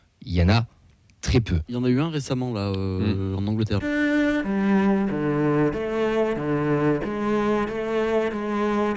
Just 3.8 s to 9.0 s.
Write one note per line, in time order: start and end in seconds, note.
3.81 4.43 D4
4.43 5.08 G3
5.10 5.73 D3
5.73 6.36 A3
6.36 7.01 D3
7.04 7.68 G#3
7.68 8.31 A3
8.31 8.96 G#3